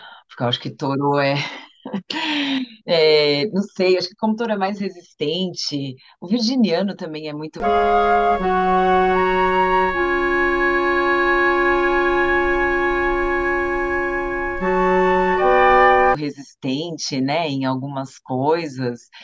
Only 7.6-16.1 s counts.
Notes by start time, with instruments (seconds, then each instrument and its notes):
7.60 bassoon G#3, clarinet G#4, oboe C#5, flute F5
8.38 bassoon F#3, clarinet F#4, flute F#5
9.13 flute A#5
9.92 bassoon C#4, clarinet F4, flute G#5
14.59 bassoon F#3, clarinet F#4, flute A5
15.37 bassoon B3, oboe D5, flute G5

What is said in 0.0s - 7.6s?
porque eu acho que touro é, é, não sei, acho que como touro é mais resistente, o virginiano também é muito